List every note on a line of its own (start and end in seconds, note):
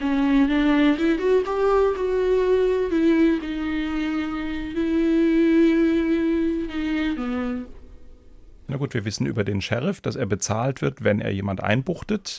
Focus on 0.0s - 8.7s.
0.00 0.48 C#4
0.48 0.97 D4
0.98 1.18 E4
1.18 1.43 F#4
1.45 1.94 G4
1.95 2.90 F#4
2.90 3.39 E4
3.41 4.74 D#4
4.74 6.69 E4
6.69 7.16 D#4
7.16 7.65 B3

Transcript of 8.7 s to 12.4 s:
Na gut, wir wissen über den Sheriff, dass er bezahlt wird, wenn er jemand einbuchtet.